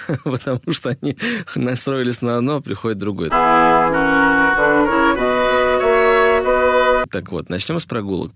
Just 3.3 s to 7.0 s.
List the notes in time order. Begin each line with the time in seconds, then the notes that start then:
3.30 E3 B3 E4 G#4
3.89 C#4 F#4 A#4
4.55 D3 D4 B4
4.84 C#3 E4 A#4 C#5
5.14 B2 F#4 B4 D#5
5.49 B3
5.79 A#3 C#5 E5
6.42 B3 B4 D#5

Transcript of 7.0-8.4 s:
Так вот, начнем с прогулок.